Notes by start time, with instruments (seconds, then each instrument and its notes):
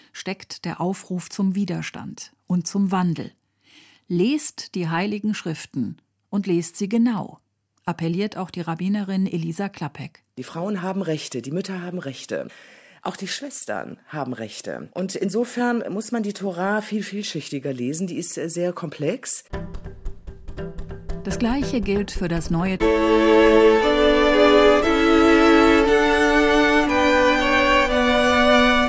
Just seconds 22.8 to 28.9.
22.80 cello A3, viola E4, violin A4 C#5
23.79 cello B3, viola D4, violin D5
24.32 violin G#4
24.82 cello C#4, viola E4, violin A4 E5
25.85 viola D4, cello D4, violin F#5
26.86 cello B3, violin B4 G5
27.40 violin C#5
27.88 viola B3, violin D5 F#5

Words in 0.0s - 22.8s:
steckt der Aufruf zum Widerstand und zum Wandel. Lest die heiligen Schriften und lest sie genau, appelliert auch die Rabbinerin Elisa Klappek. Die Frauen haben Rechte, die Mütter haben Rechte. Auch die Schwestern haben Rechte. Und insofern muss man die Tora viel vielschichtiger lesen. Die ist sehr komplex. Das Gleiche gilt für das Neue